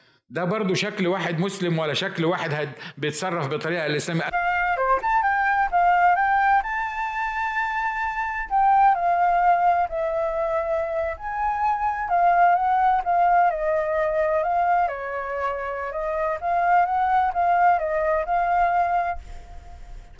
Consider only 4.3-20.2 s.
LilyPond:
\new Staff \with { instrumentName = "flute" } { \time 4/4 \tempo 4 = 129 f''4 c''8 a''8 g''4 f''4 | g''4 a''2.~ | a''4 g''4 f''2 | e''2~ e''8. gis''4~ gis''16~ |
gis''8. f''4 fis''4 f''4 dis''16~ | dis''4.~ dis''16 f''4 cis''4~ cis''16~ | cis''4 dis''4 f''4 fis''4 | f''4 dis''4 f''2 | }